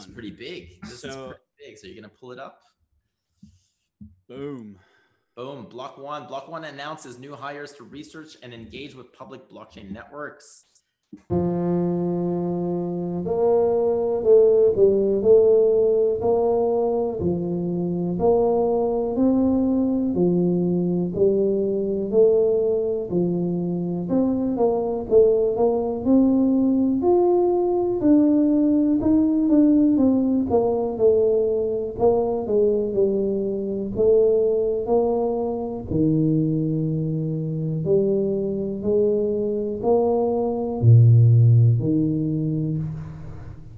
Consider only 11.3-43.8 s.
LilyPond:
\new Staff \with { instrumentName = "tuba" } { \time 4/4 \tempo 4 = 61 f2 ais4 a8 g8 | a4 ais4 f4 ais4 | c'4 f4 g4 a4 | f4 c'8 ais8 a8 ais8 c'4 |
f'4 d'4 dis'8 d'8 c'8 ais8 | a4 ais8 gis8 g4 a4 | ais4 dis2 g4 | gis4 ais4 ais,4 dis4 | }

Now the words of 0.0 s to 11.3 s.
That's pretty big. This so, is pretty big. So you're gonna pull it up. Boom. Boom. Block one. Block one announces new hires to research and engage with public blockchain networks.